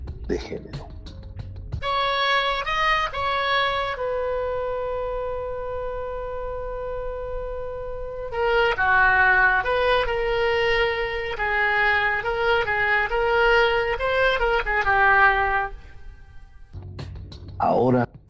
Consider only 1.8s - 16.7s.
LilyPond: \new Staff \with { instrumentName = "oboe" } { \time 4/4 \tempo 4 = 138 cis''2 dis''4 cis''4~ | cis''4 b'2.~ | b'1~ | b'2. ais'4 |
fis'2 b'4 ais'4~ | ais'2 gis'2 | ais'4 gis'4 ais'2 | c''4 ais'8 gis'8 g'2 | }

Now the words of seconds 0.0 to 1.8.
de género.